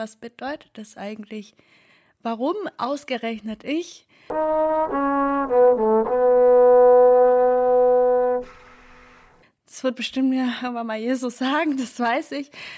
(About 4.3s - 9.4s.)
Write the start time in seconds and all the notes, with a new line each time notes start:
4.30 D#4
4.91 C#4
5.48 B3
5.75 A3
6.07 B3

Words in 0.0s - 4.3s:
Was bedeutet das eigentlich? Warum ausgerechnet ich?